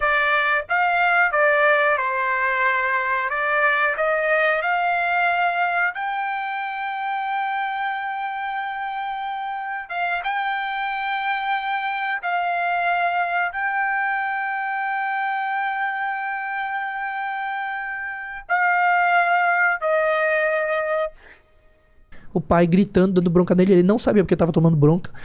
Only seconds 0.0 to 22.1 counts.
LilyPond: \new Staff \with { instrumentName = "trumpet" } { \time 4/4 \tempo 4 = 91 d''4 f''4 d''4 c''4~ | c''4 d''4 dis''4 f''4~ | f''4 g''2.~ | g''2. f''8 g''8~ |
g''2~ g''8 f''4.~ | f''8 g''2.~ g''8~ | g''1 | f''2 dis''2 | }